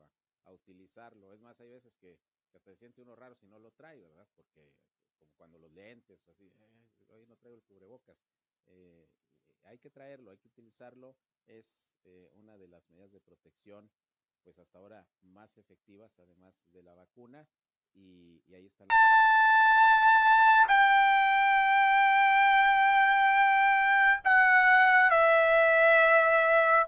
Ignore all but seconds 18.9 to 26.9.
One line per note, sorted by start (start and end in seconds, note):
18.90 20.66 A5
20.68 24.21 G5
24.24 25.10 F#5
25.10 26.87 E5